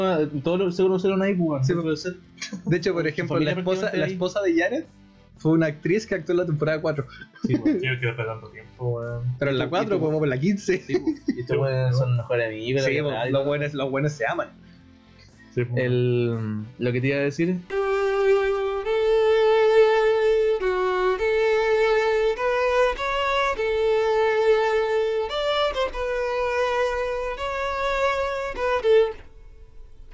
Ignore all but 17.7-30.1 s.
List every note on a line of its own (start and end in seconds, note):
17.70 18.84 G4
18.84 20.60 A4
20.60 21.18 F#4
21.18 22.36 A4
22.36 22.95 B4
22.97 23.56 C#5
23.57 25.29 A4
25.29 25.73 D5
25.74 25.88 C5
25.93 27.37 B4
27.37 28.54 C#5
28.56 28.82 B4
28.82 29.11 A4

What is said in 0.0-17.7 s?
los todos los se conocieron ahí, pues, weón. Sí, puede ser. De hecho, por ejemplo, la esposa, la esposa de Janet fue una actriz que actuó en la temporada 4. Sí, weón. Sí, que tanto tiempo, weón. Pero en la Y tú- 4, y tú- como en la 15. Sí, pues. Y estos weones son mejores amigos. Sí, los buenos, los buenos se aman. Sí, pues. El, lo que te iba a decir.